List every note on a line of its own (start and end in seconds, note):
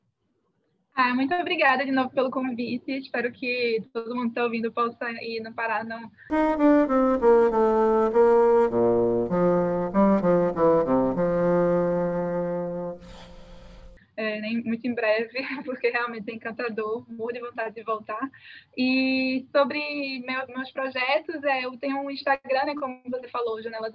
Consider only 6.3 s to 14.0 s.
6.30 6.58 D#4
6.58 6.88 D4
6.88 7.18 C4
7.21 7.50 A#3
7.50 8.11 A3
8.12 8.69 A#3
8.69 9.29 A#2
9.29 9.90 F3
9.93 10.21 G3
10.21 10.51 F3
10.55 10.84 E3
10.84 11.14 C3
11.15 12.97 F3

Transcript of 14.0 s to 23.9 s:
é, nem muito em breve, porque realmente é encantador, morro de vontade de voltar. E sobre meu, meus projetos, é, eu tenho um Instagram, né, como você falou, Janelas